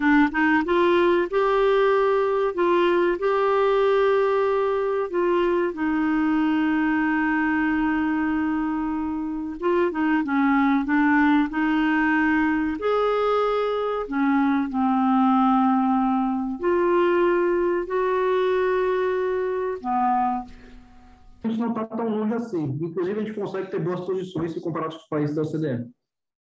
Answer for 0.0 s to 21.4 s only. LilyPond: \new Staff \with { instrumentName = "clarinet" } { \time 4/4 \tempo 4 = 94 d'8 dis'8 f'4 g'2 | f'4 g'2. | f'4 dis'2.~ | dis'2. f'8 dis'8 |
cis'4 d'4 dis'2 | gis'2 cis'4 c'4~ | c'2 f'2 | fis'2. b4 | }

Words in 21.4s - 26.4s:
gente não está tão longe assim. Inclusive, a gente consegue ter boas posições se comparado com os países da OCDE.